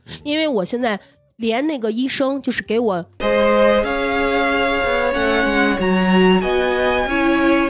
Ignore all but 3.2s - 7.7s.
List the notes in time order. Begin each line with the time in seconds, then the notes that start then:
3.20 G#3 G#4 C5 D#5
3.83 C#4 C#5 F5
4.84 B3
5.13 A3 C#4 F#5
5.44 G#3
5.78 F#3 F#4 A#5
6.40 B3 D#5 G#5
7.06 C#4 E4 C#5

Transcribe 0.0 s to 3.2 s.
因为我现在连那个医生，就是给我